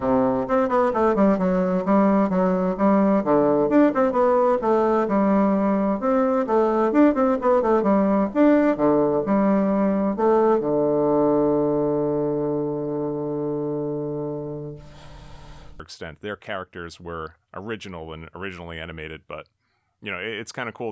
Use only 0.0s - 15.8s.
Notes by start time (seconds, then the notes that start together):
0.00 C3
0.48 C4
0.69 B3
0.93 A3
1.15 G3
1.38 F#3
1.85 G3
2.29 F#3
2.77 G3
3.23 D3
3.69 D4
3.94 C4
4.12 B3
4.61 A3
5.08 G3
6.00 C4
6.47 A3
6.92 D4
7.14 C4
7.41 B3
7.62 A3
7.83 G3
8.33 D4
8.76 D3
9.26 G3
10.16 A3
10.59 D3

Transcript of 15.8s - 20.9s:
extent. Their characters were original and originally animated, but you know it, it's kind of cool.